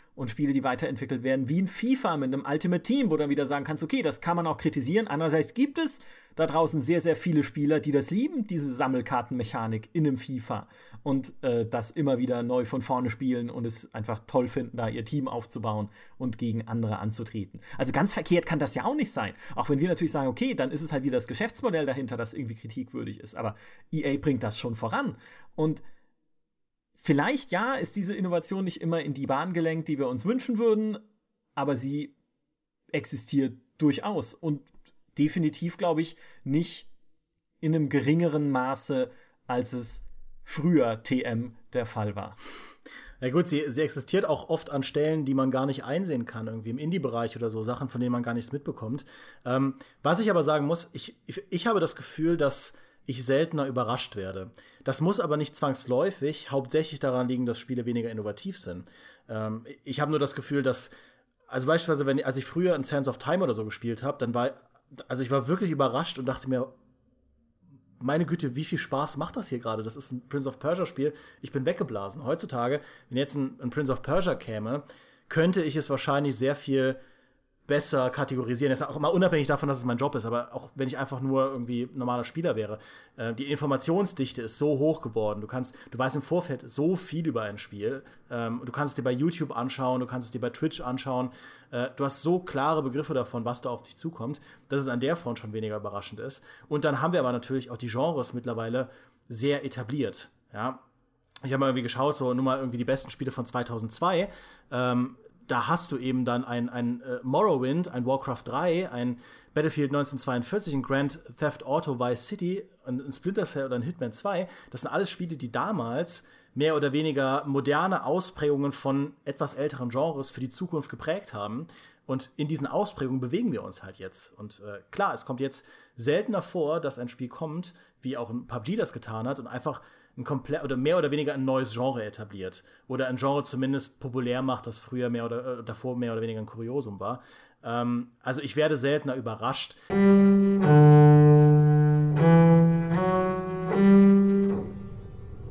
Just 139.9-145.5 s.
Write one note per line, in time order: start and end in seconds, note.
139.90 140.64 G3
140.64 142.18 D3
142.19 142.94 E3
142.94 143.71 F#3
143.74 144.50 G3